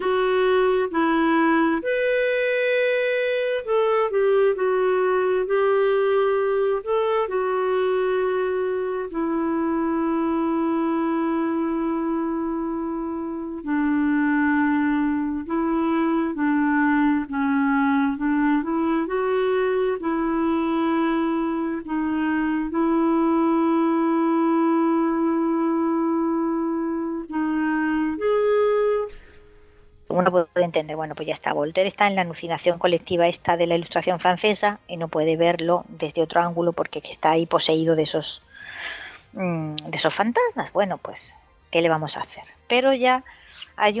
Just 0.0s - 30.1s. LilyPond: \new Staff \with { instrumentName = "clarinet" } { \time 4/4 \tempo 4 = 66 fis'4 e'4 b'2 | a'8 g'8 fis'4 g'4. a'8 | fis'2 e'2~ | e'2. d'4~ |
d'4 e'4 d'4 cis'4 | d'8 e'8 fis'4 e'2 | dis'4 e'2.~ | e'2 dis'4 gis'4 | }